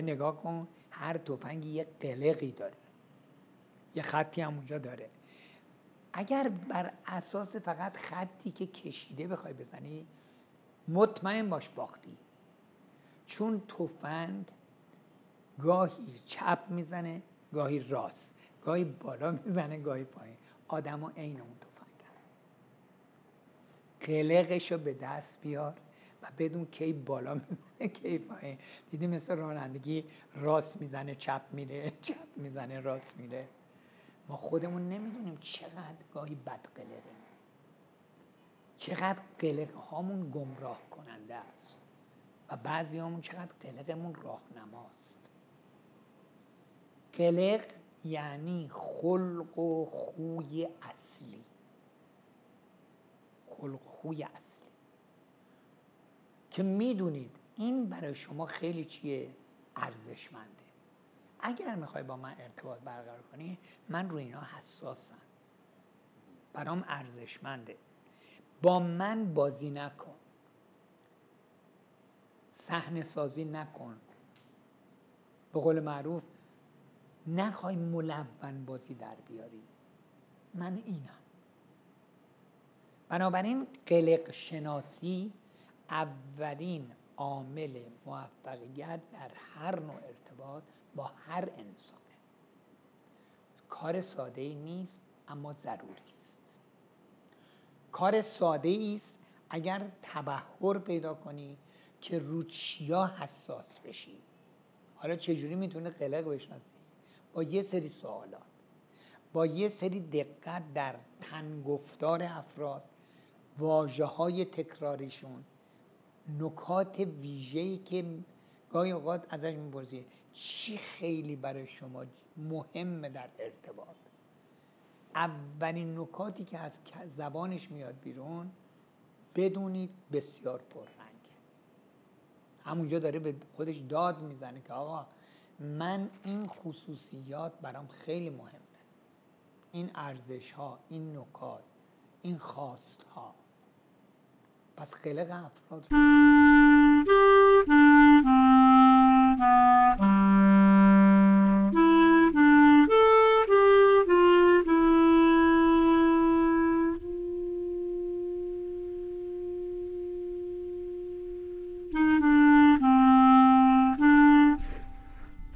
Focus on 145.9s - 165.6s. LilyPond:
\new Staff \with { instrumentName = "clarinet" } { \time 4/4 \tempo 4 = 103 d'2 g'4 d'4 | c'2 b4 g4~ | g2 e'4 d'4 | a'4 g'4 f'4 e'4~ |
e'2. f'4~ | f'1~ | f'2.~ f'8 dis'8 | d'4 c'2 d'4 | }